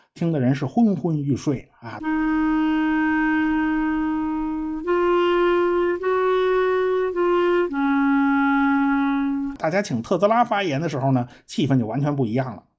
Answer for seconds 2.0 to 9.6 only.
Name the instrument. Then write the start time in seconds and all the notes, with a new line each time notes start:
clarinet
2.00 D#4
4.84 F4
5.99 F#4
7.12 F4
7.68 C#4